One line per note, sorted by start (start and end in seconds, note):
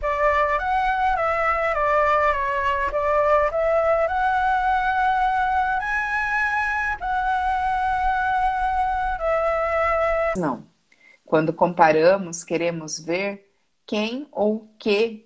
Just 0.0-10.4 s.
0.02 0.58 D5
0.58 1.16 F#5
1.16 1.74 E5
1.74 2.32 D5
2.32 2.90 C#5
2.92 3.50 D5
3.51 4.07 E5
4.07 5.79 F#5
5.79 6.96 G#5
7.00 9.18 F#5
9.18 10.35 E5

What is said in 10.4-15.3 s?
não. Quando comparamos, queremos ver quem ou que